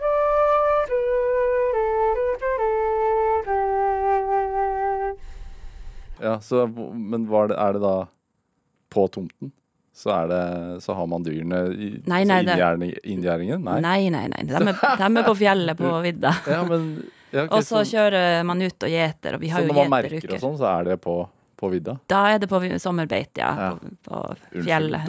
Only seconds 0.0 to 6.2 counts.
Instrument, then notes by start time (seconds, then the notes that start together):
flute
0.00 D5
0.88 B4
1.73 A4
2.14 B4
2.40 C5
2.57 A4
3.46 G4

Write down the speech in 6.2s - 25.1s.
Ja, så, men var det, er det da på tomten? Så, det, så har man dyrene i Nei, nei, så inngjerdingen? Nei. Nei, nei, nei. De er, de er på fjellet på vidda. Ja, men, ja, okay, Og så så, kjører man ut og gjeter, og vi så har jo når man merker og sånn, så er det på, på vidda? Da er det på sommerbeite, ja. Ja. På, på Unnskyld, fjellet.